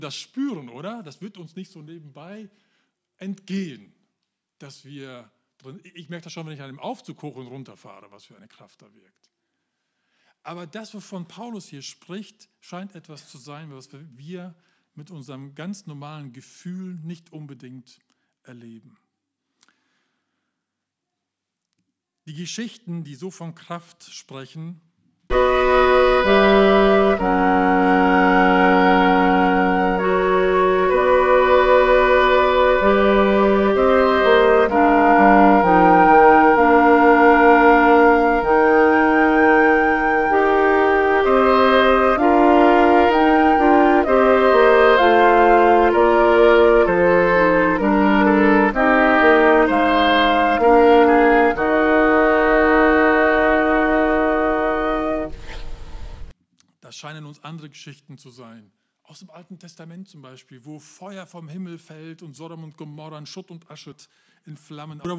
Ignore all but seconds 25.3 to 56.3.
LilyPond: <<
  \new Staff \with { instrumentName = "flute" } { \time 4/4 \tempo 4 = 64 dis''4 e''4 fis''2~ | fis''4 cis''4 d''2~ | d''4 dis''4 f''4 g''4 | f''2 g''2~ |
g''4 dis''4 f''4 g''4 | dis''4 f''4 d''4 c''4 | ais'4 dis''4 f''2 | dis''1 | }
  \new Staff \with { instrumentName = "oboe" } { \time 4/4 b'2 ais'2~ | ais'2 b'2~ | b'4 c''4 ais'2~ | ais'1~ |
ais'4 c''4 ais'2 | c''2 ais'4 a'4 | ais'8 a'8 g'4 c''4 ais'8 gis'8 | fis'1 | }
  \new Staff \with { instrumentName = "clarinet" } { \time 4/4 fis'4 g'4 cis'2~ | cis'4 fis'2. | g'2 d'4 dis'4 | d'2 dis'2 |
g'2 f'4 dis'8 f'8 | g'4 f'2~ f'8 dis'8 | d'4 dis'2 d'4 | dis'1 | }
  \new Staff \with { instrumentName = "bassoon" } { \time 4/4 b4 g4 fis2~ | fis2 b2 | g4 c'8 ais8 gis8 g8 f8 dis8 | ais2 dis2 |
dis'4 c'4 d'4 dis'8 d'8 | c'8 ais8 a4 ais4 f4 | g4 c'8 ais8 gis4 ais4 | dis1 | }
>>